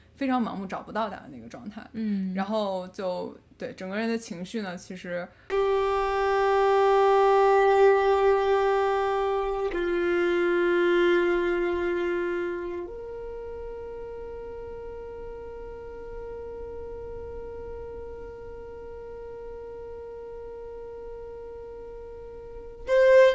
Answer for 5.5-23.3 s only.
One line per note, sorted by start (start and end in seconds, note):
5.50 9.71 G4
9.72 12.86 F4
12.86 22.86 A#4
22.87 23.35 C5